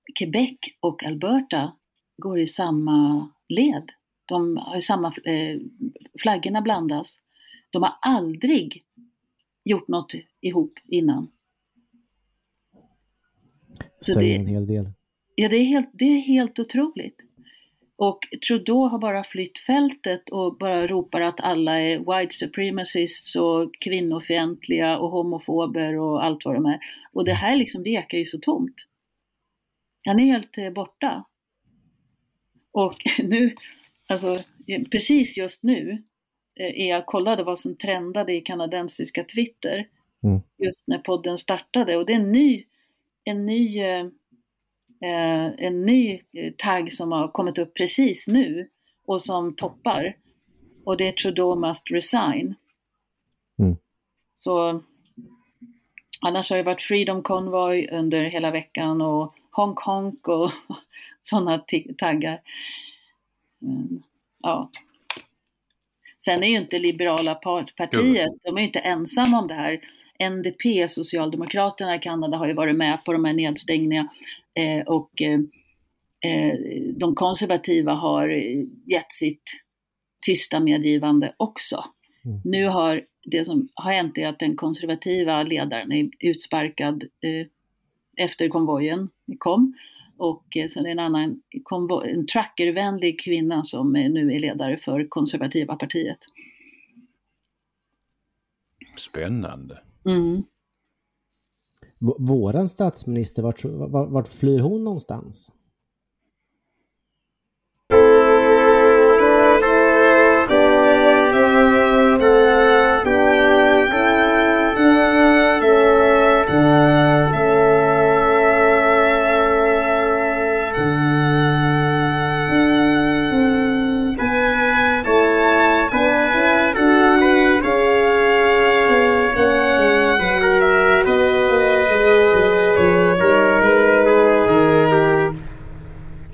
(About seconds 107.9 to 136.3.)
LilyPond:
<<
  \new Staff \with { instrumentName = "violin" } { \time 4/4 \tempo 4 = 70 a'4. b'8 c''4 d''4 | e''4 fis''4 g''2 | fis''4 e''4 fis''4 e''4~ | e''2. fis''4~ |
fis''2. gis''4 | a''4 gis''4 fis''4 f''4~ | f''4 fis''4. e''8 dis''4~ | dis''4 cis''4 b'4 ais'4 | }
  \new Staff \with { instrumentName = "trumpet" } { \time 4/4 e'2 a'4 g'4~ | g'4 a'4 g'4 a'4~ | a'1~ | a'1~ |
a'2. b'4 | cis''4 b'4 a'8 b'8 cis''4~ | cis''2 b'16 ais'8. b'4~ | b'4. ais'4 gis'4 g'8 | }
  \new Staff \with { instrumentName = "horn" } { \time 4/4 c'4. d'8 e'4 d'4 | c'2 d'4 e'4 | d'4 cis'4 d'4 cis'4~ | cis'2. d'4~ |
d'1 | e'4 d'8 e'8 fis'4 gis'4~ | gis'4 cis'4 fis'2 | gis'4. dis'2~ dis'8 | }
  \new Staff \with { instrumentName = "tuba" } { \time 4/4 a2. b4 | c'4 a4 b4 cis'4 | d'4 a4 d4 a4~ | a2. d4~ |
d4 d'4 c'4 b4 | a4 b8 cis'8 d'4 cis'4~ | cis'8 b8 ais8 gis8 fis4 b8 ais8 | gis8 fis8 f8 g8 gis4 dis4 | }
>>